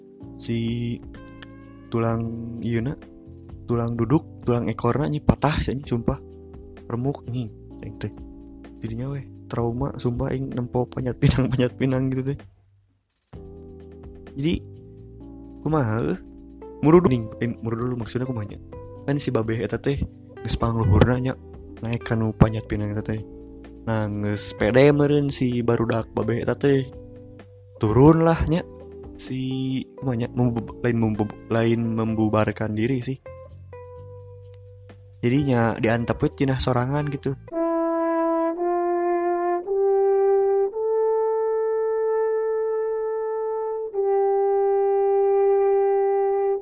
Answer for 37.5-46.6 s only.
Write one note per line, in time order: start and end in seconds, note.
37.51 38.56 E4
38.56 39.63 F4
39.66 40.72 G4
40.72 43.93 A4
43.93 46.61 G4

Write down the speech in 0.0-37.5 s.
Si tulang iya tulang duduk tulang ekornya ini patah sih sumpah. Remuk nih ceng teh. Jadinya weh trauma sumpah ing nempo panjat pinang panjat pinang gitu teh. Jadi kumaha eh muru ning muru dulu maksudnya kumanya kan si babe eta teh geus pangluhurna nya naik kanu panjat pinang teh. Geus pede meureun si barudak babe teh. Turun lah nya si kumanya membu, lain membu, lain membubarkan diri sih. Jadinya diantap we cenah sorangan gitu.